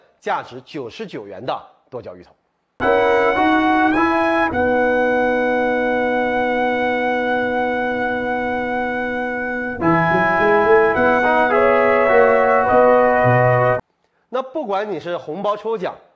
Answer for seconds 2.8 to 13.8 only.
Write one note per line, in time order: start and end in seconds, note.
2.80 3.36 C#4
2.80 3.35 E4
2.80 3.39 A#4
2.80 3.92 F#5
3.35 3.93 D#4
3.35 3.92 F#4
3.35 11.53 B4
3.92 4.50 E4
3.92 4.51 E4
3.92 4.49 G#5
4.51 9.80 B3
4.51 9.80 D#4
4.51 9.81 F#5
9.80 10.09 E3
9.80 11.23 E4
9.80 10.94 G#5
10.11 10.38 F#3
10.38 10.65 G#3
10.65 10.93 A3
10.94 12.10 B3
10.94 11.52 F#5
11.24 11.49 D#4
11.49 12.06 G#4
11.49 12.64 C#5
11.49 12.66 E5
12.08 12.67 A#3
12.08 13.79 F#4
12.64 13.78 B4
12.64 13.80 D#5
12.70 13.23 B3
13.23 13.80 B2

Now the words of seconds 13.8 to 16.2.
那不管你是红包抽奖